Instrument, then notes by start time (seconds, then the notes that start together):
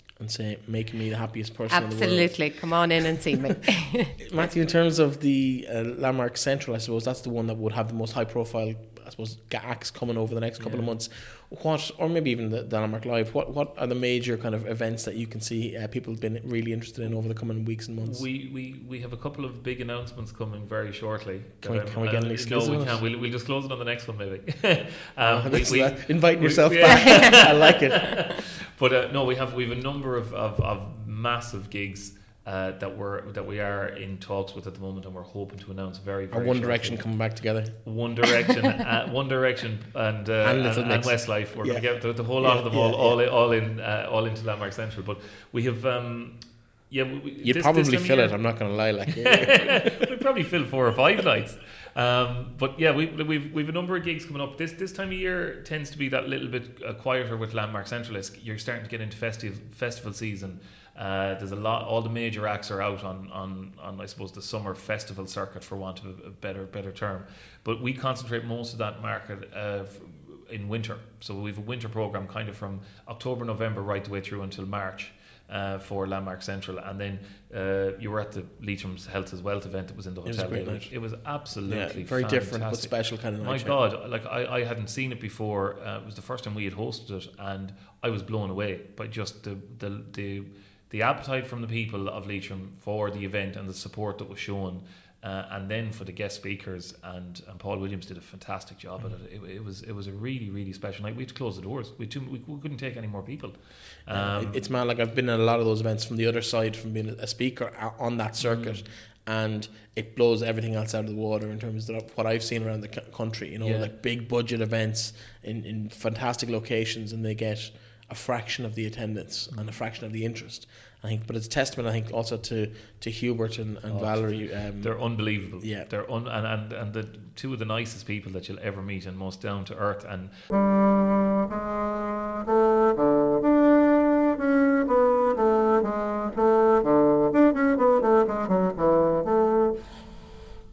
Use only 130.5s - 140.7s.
bassoon
130.50 G3
131.49 G#3
132.46 A3
132.95 D3
133.41 D4
134.37 C#4
134.87 B3
135.36 A3
135.82 G#3
136.35 A3
136.83 D3
137.32 D4
137.53 C#4
137.77 B3
138.01 A3
138.27 G#3
138.48 F#3
138.76 E3
139.24 A3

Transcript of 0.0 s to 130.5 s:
and say, making me the happiest person in the world. Absolutely. Come on in and see me. Matthew, in terms of the uh, Landmark Central, I suppose that's the one that would have the most high profile, I suppose, acts coming over the next couple of months. What, or maybe even the, the Landmark Live, what, what are the major kind of events that you can see uh, people have been really interested in over the coming weeks and months? We, we, we have a couple of big announcements coming very shortly. Can we- can we get an uh, exclusive No, we can. We'll, we'll disclose it on the next one, maybe. Oh, um, we- we- Inviting we- yourself yeah. back. I like it. But uh, no, we have we have a number of, of, of massive gigs uh, that we're that we are in talks with at the moment, and we're hoping to announce very. Very One shortly. Direction coming back together. One Direction, uh, One Direction, and uh, And and, and, Westlife. We're Yeah. going to get the, the whole lot Yeah, of them all yeah, all in, all in uh, all into Landmark Central. But we have. Um, yeah, we, we- You'd this- probably this fill year- it, I'm not going to lie. Like, We'd probably fill four or five nights. Um, but yeah, we, we've we've a number of gigs coming up. This this time of year tends to be that little bit uh, quieter with Landmark Central. It's, you're starting to get into festive festival season. Uh, there's a lot. All the major acts are out on, on, on I suppose the summer festival circuit, for want of a, better better term. But we concentrate most of that market uh, in winter. So we have a winter program, kind of from October, November, right the way through until March uh, for Landmark Central, and then uh, you were at the Leitrim's Health as Wealth event that was in the was hotel. it, night. it was yeah, absolutely very different but special kind of night. My yeah. God, like I, I hadn't seen it before. Uh, it was the first time we had hosted it, and I was blown away by just the the the, the appetite from the people of Leitrim for the event and the support that was shown. Uh, and then for the guest speakers and, and Paul Williams did a fantastic job at it. it. It was it was a really really special night. We had to close the doors. We too, we, we couldn't take any more people. Um, it's mad. Like I've been at a lot of those events from the other side, from being a speaker on that circuit, Mm. and it blows everything else out of the water in terms of what I've seen around the country. You know, Yeah. like big budget events in, in fantastic locations, and they get a fraction of the attendance and a fraction of the interest. I think, but it's testament, I think, also to to Hubert and, and Oh, Valerie. Um, They're unbelievable. Yeah. they're un- and, and and the two of the nicest people that you'll ever meet, and most down to earth, and